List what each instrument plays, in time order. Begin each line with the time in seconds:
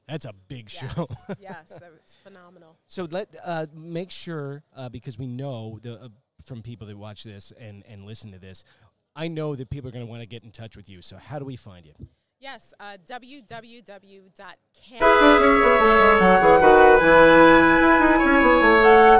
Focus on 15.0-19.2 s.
15.00 bassoon E4, clarinet G#4, oboe B4, flute E5
15.20 bassoon D4
15.38 bassoon C#4, oboe C#5
15.62 bassoon B3
15.79 bassoon A3, clarinet A4
15.99 bassoon G#3
16.18 bassoon F#3, flute F#5
16.39 bassoon E3, clarinet G#4
16.60 bassoon D#3, clarinet F#4, oboe B4
16.97 bassoon E3, clarinet E4, flute G#5
17.80 bassoon E4
17.99 bassoon D#4
18.19 bassoon C#4, oboe C#5
18.41 bassoon B3
18.60 bassoon A3
18.80 clarinet A4, flute F#5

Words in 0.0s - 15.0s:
That's a big yes, show. yes, it's phenomenal. So let uh, make sure uh, because we know the uh, from people that watch this and and listen to this, I know that people are going to want to get in touch with you. So how do we find you? Yes, uh,